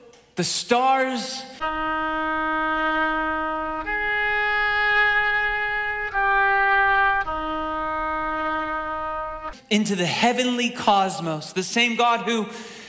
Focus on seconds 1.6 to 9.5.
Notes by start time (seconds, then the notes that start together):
1.60 D#4
3.84 G#4
6.12 G4
7.24 D#4